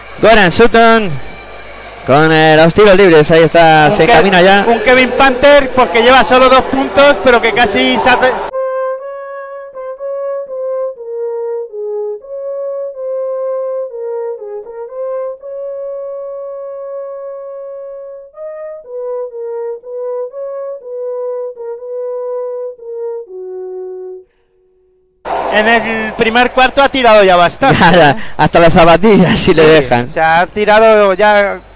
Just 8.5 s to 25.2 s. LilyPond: \new Staff \with { instrumentName = "horn" } { \time 4/4 \tempo 4 = 122 c''4 cis''4. c''8 cis''4 | c''4 ais'4. gis'4 cis''8~ | cis''4 c''2 ais'4 | gis'8 ais'8 c''4 cis''2~ |
cis''1 | dis''4 b'4 ais'4 b'4 | cis''4 b'4. ais'8 b'4~ | b'4 ais'4 fis'2 | }